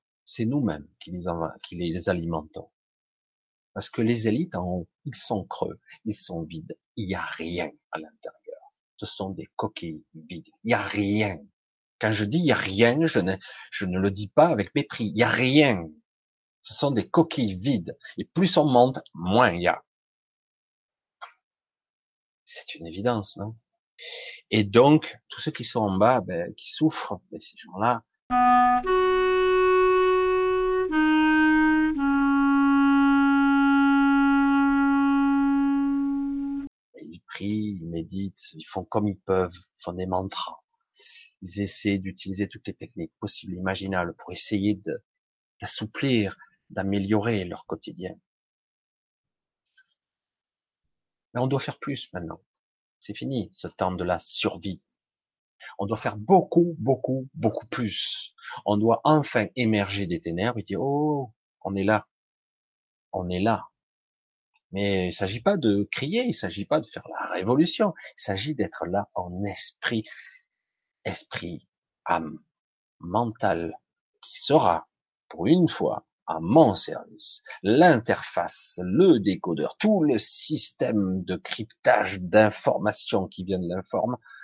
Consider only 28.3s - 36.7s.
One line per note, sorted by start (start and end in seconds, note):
28.30 28.82 B3
28.83 30.89 F#4
30.89 31.93 D#4
31.94 36.63 C#4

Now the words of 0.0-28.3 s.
c'est nous-mêmes qui les, alimentons. Parce que les élites en haut, ils sont creux, ils sont vides. Il n'y a rien à l'intérieur. Ce sont des coquilles vides. Il n'y a rien. Quand je dis il n'y a rien, je ne, le dis pas avec mépris. Il n'y a rien. Ce sont des coquilles vides. Et plus on monte, moins il y a. C'est une évidence, non? Et donc, tous ceux qui sont en bas, ben, qui souffrent, ben, ces gens-là,